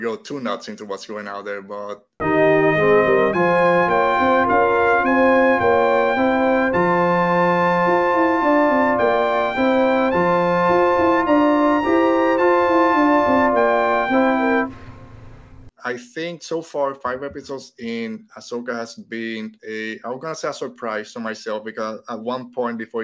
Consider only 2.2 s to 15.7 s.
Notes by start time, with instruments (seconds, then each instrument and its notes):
2.20 tuba D#3, trombone D#4, horn G4, trumpet D#5
2.75 tuba G#3, trombone C4, horn G#4
3.05 tuba G3, horn A#4
3.33 tuba F3, trombone F4, horn C5, trumpet G#5
3.87 tuba A#3, horn C#5, trumpet G5
4.19 tuba C4, horn C5
4.44 tuba C#4, horn A#4, trumpet F5
5.03 tuba C4, horn C5, trumpet G#5
5.60 tuba A#3, horn C#5, trumpet G5
6.15 tuba C4, trombone E4, horn C5
6.72 tuba F3, trombone F4, trumpet A5
7.86 tuba F4
8.14 tuba E4
8.41 tuba D4, horn D5
8.69 tuba C4
8.98 tuba A#3, trumpet G5
9.56 tuba C4, trombone E4, horn C5
10.11 tuba F3, trombone F4, trumpet A5
10.69 tuba F4
10.98 tuba E4
11.26 tuba D4, horn D5, trumpet A#5
11.83 tuba E4, trombone G4, horn C5
12.38 trombone F4, tuba F4, trumpet A5
12.67 tuba E4
12.93 tuba D4, horn D5
13.26 tuba C4
13.53 tuba A#3, trumpet G5
14.09 tuba C4, trombone E4, horn C5
14.39 horn A#4